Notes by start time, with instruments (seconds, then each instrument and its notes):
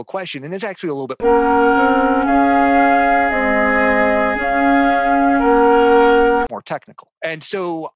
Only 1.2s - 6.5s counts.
1.20 bassoon A#3, clarinet C#4, oboe A#4, flute F#5
1.75 bassoon C4
2.25 bassoon C#4, oboe G#4, flute F5
3.30 clarinet G#3, bassoon C4, flute D#5
4.35 clarinet C#4, bassoon C#4
4.41 flute F5
5.39 bassoon A#3, oboe A#4, flute F#5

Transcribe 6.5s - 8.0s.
more technical. And so